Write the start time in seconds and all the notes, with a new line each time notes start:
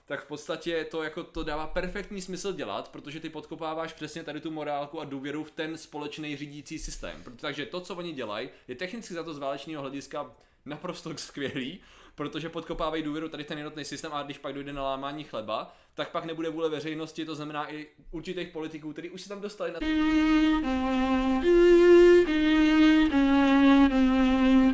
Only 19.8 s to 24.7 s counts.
19.81 D#4
20.63 C4
21.43 F4
22.27 D#4
23.10 C#4
23.89 C4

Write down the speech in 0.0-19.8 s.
Tak v podstatě to jako to dává perfektní smysl dělat, protože ty podkopáváš přesně tady tu morálku a důvěru v ten společný řídící systém. Takže to, co oni dělají, je technicky za to z válečného hlediska naprosto skvělý, protože podkopávají důvěru tady ten jednotný systém a když pak dojde na lámání chleba, tak pak nebude vůle veřejnosti, to znamená i určitých politiků, kteří už se tam dostali na